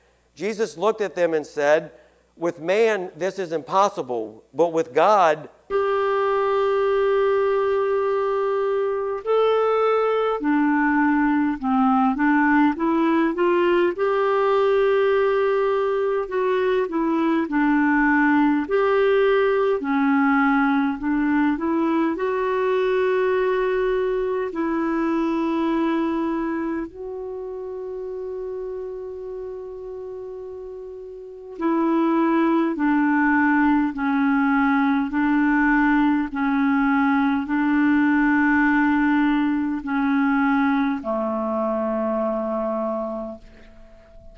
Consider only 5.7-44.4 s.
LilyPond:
\new Staff \with { instrumentName = "clarinet" } { \time 4/4 \tempo 4 = 51 g'2. a'4 | d'4 c'8 d'8 e'8 f'8 g'4~ | g'4 fis'8 e'8 d'4 g'4 | cis'4 d'8 e'8 fis'2 |
e'2 fis'2~ | fis'2 e'4 d'4 | cis'4 d'4 cis'4 d'4~ | d'4 cis'4 a2 | }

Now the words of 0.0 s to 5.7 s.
Jesus looked at them and said, With man, this is impossible, but with God,